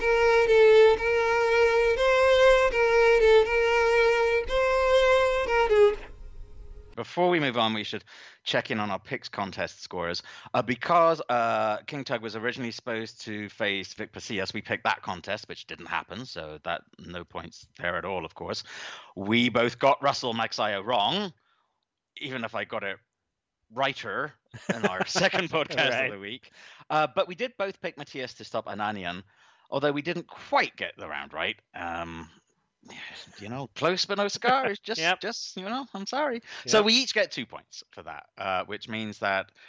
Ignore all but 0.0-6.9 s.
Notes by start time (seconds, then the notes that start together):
0.00 A#4
0.47 A4
0.97 A#4
1.96 C5
2.71 A#4
3.20 A4
3.44 A#4
4.48 C5
5.46 A#4
5.69 G#4